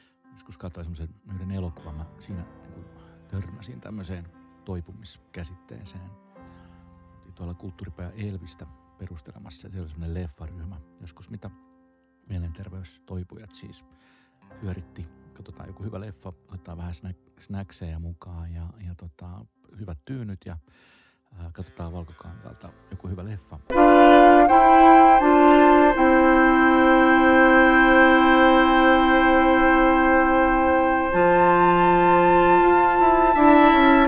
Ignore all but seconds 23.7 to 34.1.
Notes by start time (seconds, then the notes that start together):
23.70 D4 F4 B4 F5
24.47 E4 C5 G5
25.20 D4 F4 A5
25.93 C4 E4 G5
31.11 F3 F4 A5
32.61 F4
33.00 E4
33.34 D4 E4 E5
33.72 C#4